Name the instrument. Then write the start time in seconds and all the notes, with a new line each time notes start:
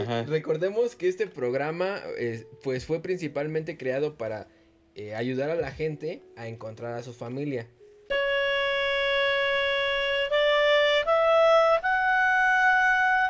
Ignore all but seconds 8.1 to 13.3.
clarinet
8.10 C#5
10.30 D5
11.05 E5
11.82 F#5